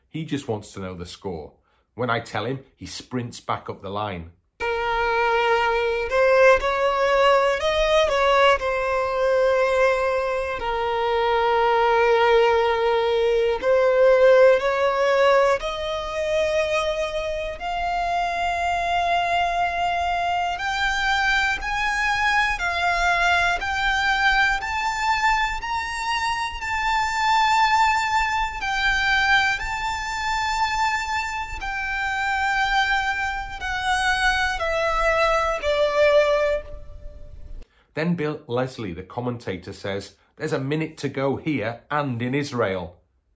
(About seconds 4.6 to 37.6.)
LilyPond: \new Staff \with { instrumentName = "violin" } { \time 4/4 \tempo 4 = 60 ais'4. c''8 cis''4 dis''8 cis''8 | c''2 ais'2~ | ais'4 c''4 cis''4 dis''4~ | dis''4 f''2. |
g''4 gis''4 f''4 g''4 | a''4 ais''4 a''2 | g''4 a''2 g''4~ | g''4 fis''4 e''4 d''4 | }